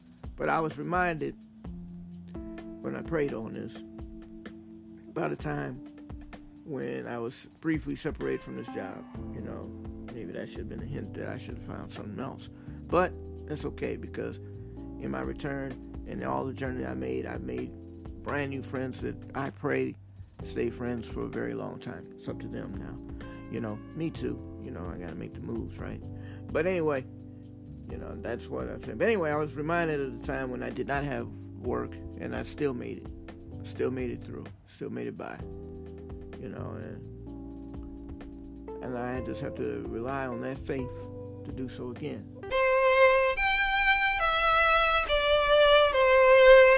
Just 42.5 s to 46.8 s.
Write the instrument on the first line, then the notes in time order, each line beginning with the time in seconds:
violin
42.50 C5
43.36 G5
44.19 E5
45.08 D5
45.92 C5